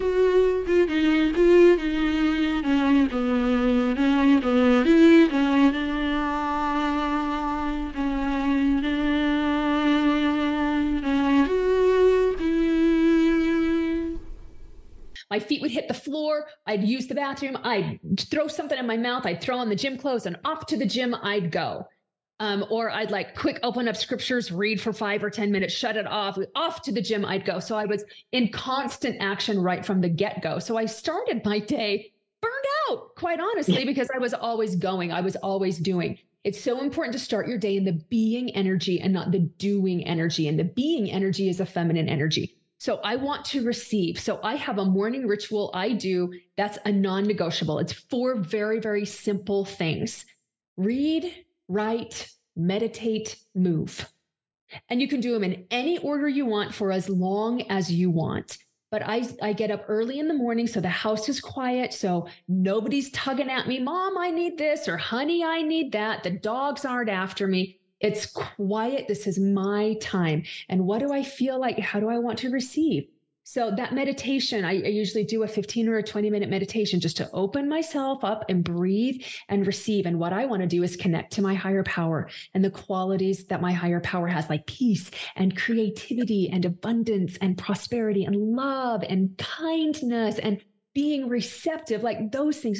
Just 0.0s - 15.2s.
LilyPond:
\new Staff \with { instrumentName = "viola" } { \time 4/4 \tempo 4 = 136 fis'4. f'8 dis'4 f'4 | dis'2 cis'4 b4~ | b4 cis'4 b4 e'4 | cis'4 d'2.~ |
d'2 cis'2 | d'1~ | d'4 cis'4 fis'2 | e'1 | }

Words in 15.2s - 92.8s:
my feet would hit the floor. I'd use the bathroom. I'd throw something in my mouth. I'd throw on the gym clothes and off to the gym I'd go. Um, or I'd like quick open up scriptures, read for five or 10 minutes, shut it off, off to the gym I'd go. So I was in constant action right from the get go. So I started my day burned out, quite honestly, because I was always going, I was always doing. It's so important to start your day in the being energy and not the doing energy. And the being energy is a feminine energy. So I want to receive. So I have a morning ritual I do that's a non negotiable. It's four very, very simple things read, write, meditate, move. And you can do them in any order you want for as long as you want. But I, I get up early in the morning so the house is quiet. So nobody's tugging at me, Mom, I need this, or Honey, I need that. The dogs aren't after me. It's quiet. This is my time. And what do I feel like? How do I want to receive? So that meditation, I, I, usually do a 15 or a 20 minute meditation just to open myself up and breathe and receive. And what I want to do is connect to my higher power and the qualities that my higher power has, like peace and creativity and abundance and prosperity and love and kindness and being receptive, like those things.